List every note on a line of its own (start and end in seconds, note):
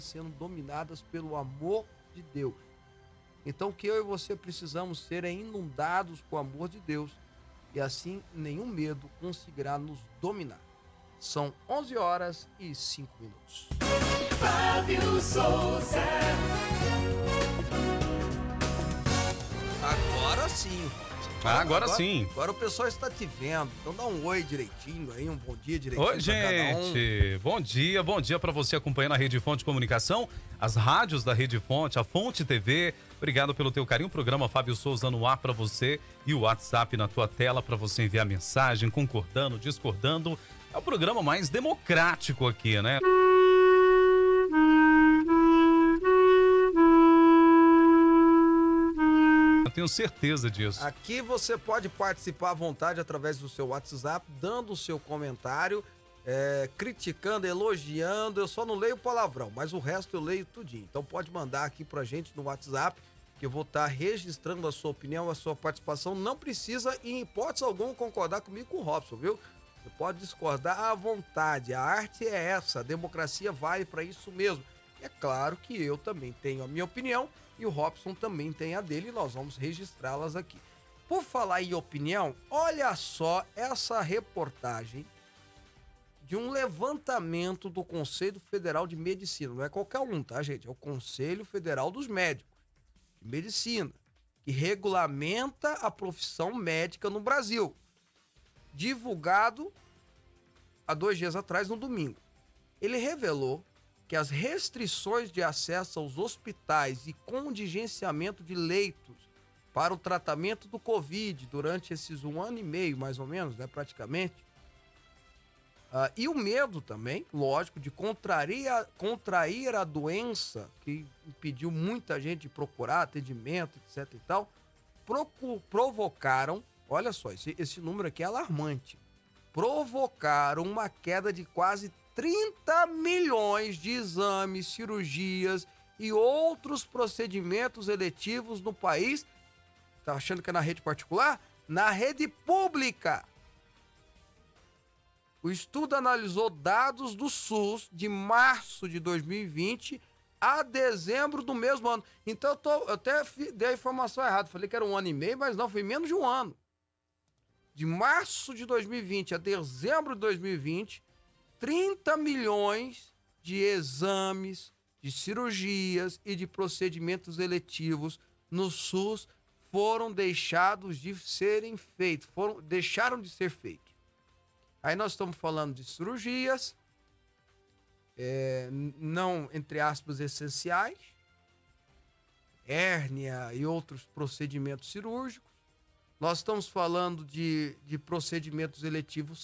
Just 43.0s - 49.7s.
43.00 44.48 F#4
44.48 45.23 D#4
45.24 45.98 E4
46.01 46.72 F#4
46.72 48.94 E4
48.94 49.66 D#4